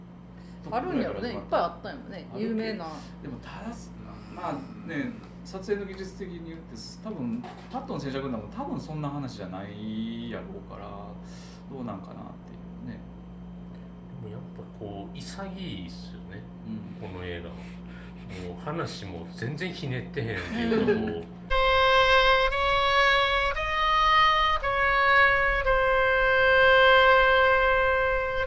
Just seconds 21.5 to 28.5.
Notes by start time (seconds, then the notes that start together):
21.50 C5
22.51 C#5
23.55 D#5
24.62 C#5
25.64 C5